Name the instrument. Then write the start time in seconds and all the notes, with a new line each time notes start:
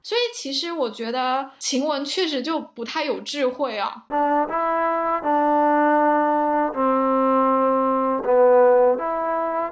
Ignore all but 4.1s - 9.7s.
trombone
4.10 D4
4.49 E4
5.22 D4
6.73 C4
8.24 B3
8.98 E4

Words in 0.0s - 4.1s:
所以其实我觉得晴雯确实就不太有智慧啊。